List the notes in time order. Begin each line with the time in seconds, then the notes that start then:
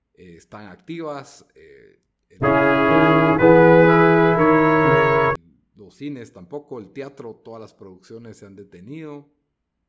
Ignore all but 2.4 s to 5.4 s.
2.40 C#3 C#4 E4 G#4
2.88 D#3
3.38 E3 B3 G#4 B4
3.87 E4
4.36 D#3 A#4 C#5
4.84 C#3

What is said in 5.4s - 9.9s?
los cines tampoco, el teatro, todas las producciones se han detenido.